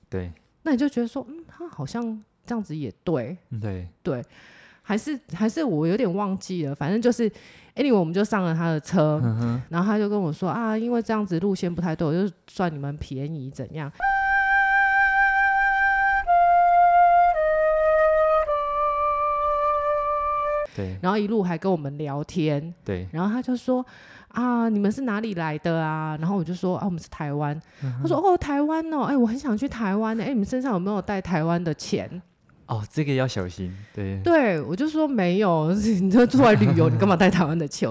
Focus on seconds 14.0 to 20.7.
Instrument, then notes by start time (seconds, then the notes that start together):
flute
14.00 G5
16.26 F5
17.34 D#5
18.45 D5